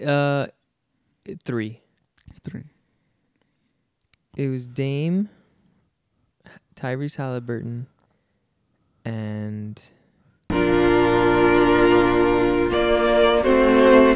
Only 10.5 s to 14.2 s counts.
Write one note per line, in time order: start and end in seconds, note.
10.50 12.70 A#2
10.50 12.70 D4
10.50 13.42 F4
10.50 12.70 A#4
12.70 13.43 A#3
12.70 13.44 A#3
12.70 13.43 D5
13.42 14.15 A3
13.42 14.15 C4
13.42 14.15 F#4
13.42 14.15 C5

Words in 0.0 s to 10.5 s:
Uh, it, three. Three. It was Dame, Tyrese Halliburton, and